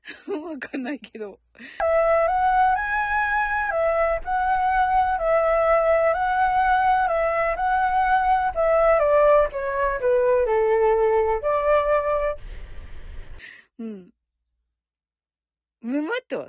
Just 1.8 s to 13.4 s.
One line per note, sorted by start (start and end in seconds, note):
1.80 2.27 E5
2.27 2.75 F#5
2.75 3.70 G#5
3.70 4.18 E5
4.24 5.18 F#5
5.18 6.13 E5
6.13 7.07 F#5
7.07 7.55 E5
7.56 8.52 F#5
8.54 8.99 E5
8.99 9.47 D5
9.52 10.00 C#5
10.00 10.46 B4
10.46 11.41 A4
11.41 12.37 D5